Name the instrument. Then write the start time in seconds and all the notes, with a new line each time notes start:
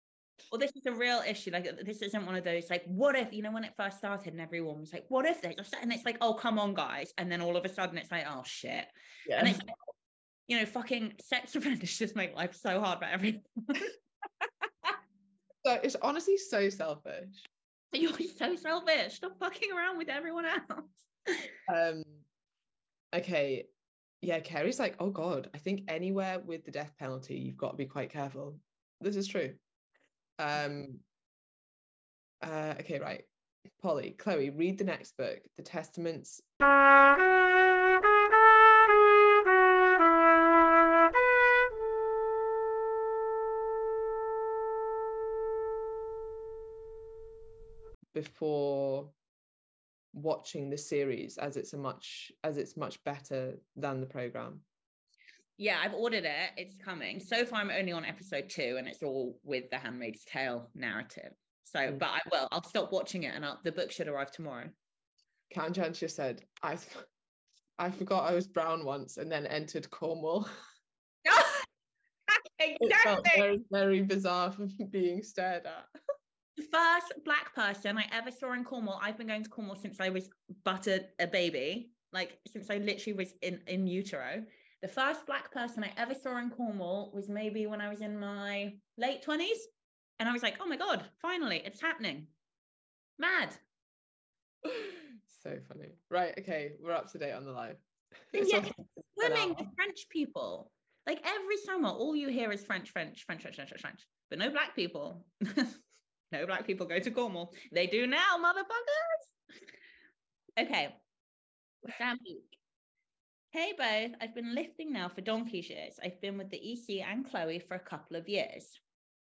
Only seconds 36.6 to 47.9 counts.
trumpet
36.61 C#4
37.17 F#4
38.02 G#4
38.31 A4
38.87 G#4
39.45 F#4
39.99 E4
41.13 B4
41.69 A4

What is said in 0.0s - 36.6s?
Well this is a real issue. Like this isn't one of those like what if you know when it first started and everyone was like what if they and it's like oh come on guys. And then all of a sudden it's like oh shit. Yeah. and it's you know fucking sex offenders just make life so hard for everyone. So it's honestly so selfish you're so selfish. Stop fucking around with everyone else. Um okay. Yeah Carrie's like oh god I think anywhere with the death penalty you've got to be quite careful. This is true. Um uh okay right. Polly Chloe read the next book the testaments